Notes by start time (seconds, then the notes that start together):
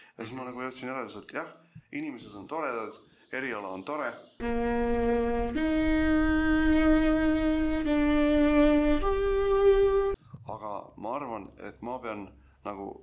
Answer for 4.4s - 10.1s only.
4.40 A#3
5.55 D#4
7.85 D4
9.01 G4